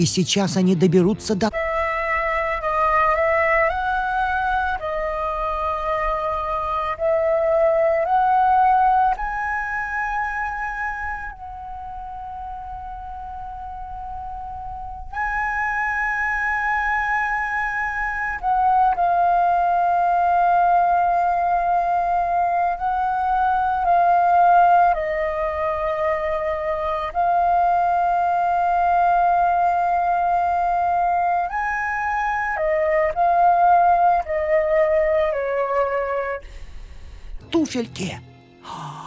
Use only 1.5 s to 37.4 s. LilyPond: \new Staff \with { instrumentName = "flute" } { \time 4/4 \tempo 4 = 55 e''4 dis''8 e''8 fis''4 dis''4~ | dis''4 e''4 fis''4 gis''4~ | gis''4 fis''2.~ | fis''8 gis''2. fis''8 |
f''2.~ f''8 fis''8~ | fis''8 f''4 dis''2 f''8~ | f''2.~ f''8 gis''8~ | gis''8 dis''8 f''4 dis''4 cis''4 | }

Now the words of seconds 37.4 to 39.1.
туфельки.